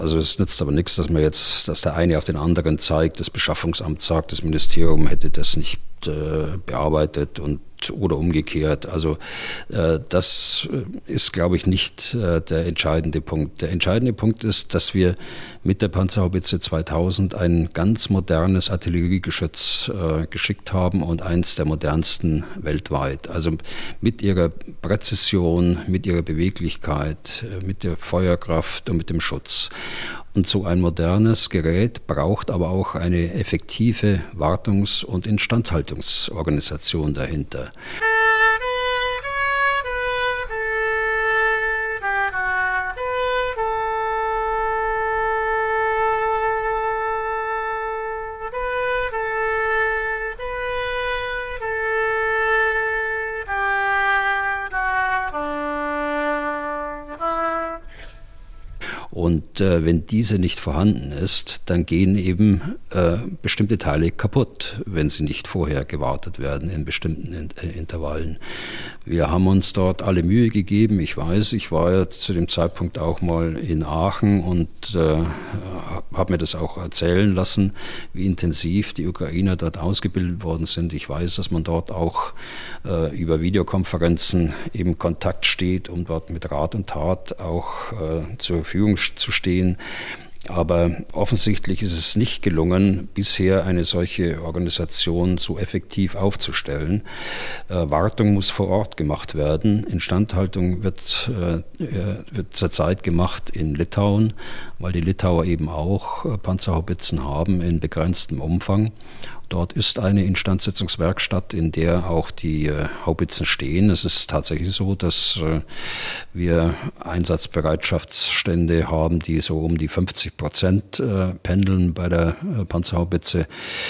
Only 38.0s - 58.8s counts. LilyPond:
\new Staff \with { instrumentName = "oboe" } { \time 4/4 \tempo 4 = 97 a'4 b'4 cis''4 b'4 | a'2~ a'8 g'8 fis'4 | b'4 a'2.~ | a'1~ |
a'4 b'4 a'2 | b'2 a'2~ | a'4 g'2 fis'4 | d'2. e'4 | }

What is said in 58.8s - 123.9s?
Und äh, wenn diese nicht vorhanden ist, dann gehen eben äh, bestimmte Teile kaputt, wenn sie nicht vorher gewartet werden in bestimmten in äh, Intervallen. Wir haben uns dort alle Mühe gegeben. Ich weiß, ich war ja zu dem Zeitpunkt auch mal in Aachen und äh, habe mir das auch erzählen lassen, wie intensiv die Ukrainer dort ausgebildet worden sind. Ich weiß, dass man dort auch äh, über Videokonferenzen eben Kontakt steht, um dort mit Rat und Tat auch äh, zur Verfügung zu stehen. Aber offensichtlich ist es nicht gelungen, bisher eine solche Organisation so effektiv aufzustellen. Äh, Wartung muss vor Ort gemacht werden. Instandhaltung wird, äh, wird zurzeit gemacht in Litauen, weil die Litauer eben auch äh, Panzerhaubitzen haben in begrenztem Umfang. Dort ist eine Instandsetzungswerkstatt, in der auch die äh, Haubitzen stehen. Es ist tatsächlich so, dass äh, wir Einsatzbereitschaftsstände haben, die so um die 50 Prozent äh, pendeln bei der äh, Panzerhaubitze.